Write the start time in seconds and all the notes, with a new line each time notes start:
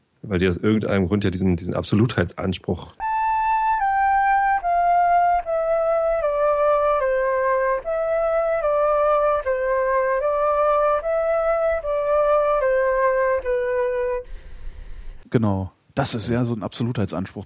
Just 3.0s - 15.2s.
3.00 A5
3.80 G5
4.61 F5
5.44 E5
6.21 D5
7.00 C5
7.84 E5
8.61 D5
9.44 C5
10.20 D5
11.01 E5
11.82 D5
12.60 C5
13.43 B4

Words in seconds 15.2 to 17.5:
Genau. Das ist ja so ein Absolutheitsanspruch.